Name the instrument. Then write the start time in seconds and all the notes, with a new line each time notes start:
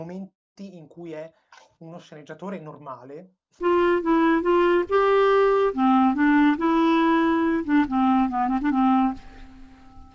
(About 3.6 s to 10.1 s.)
clarinet
3.60 F4
4.02 E4
4.41 F4
4.89 G4
5.73 C4
6.14 D4
6.57 E4
7.64 D4
7.87 C4
8.29 B3
8.48 C4
8.61 D4
8.70 C4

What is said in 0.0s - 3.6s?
momenti in cui è uno sceneggiatore normale,